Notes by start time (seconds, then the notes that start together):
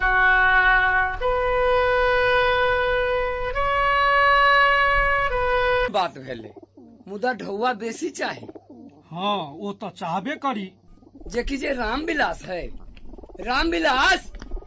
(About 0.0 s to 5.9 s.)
0.00 F#4
1.21 B4
3.53 C#5
5.30 B4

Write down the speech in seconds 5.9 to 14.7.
बात भेलै। मुदा ढौआ बेसी चाही। हाँ ओ तऽ चाहबे करी। जेकि जे राम विलास है। राम विलास